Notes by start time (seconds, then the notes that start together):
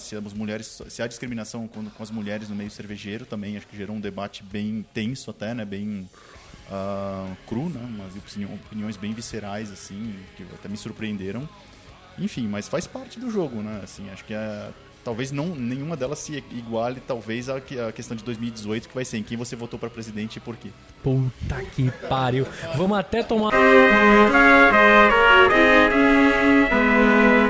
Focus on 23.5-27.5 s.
23.50 C4 G4 C5 D#5
23.89 G#3 G#4
24.28 C#4 C#5 F5
24.71 G#3 C5 D#5
25.09 A#3 A#4 C#5
25.29 F#4
25.48 C4 G#4 D#5
25.54 E4
25.69 D#4
25.90 C#4 E5
26.70 G#3 B3 B4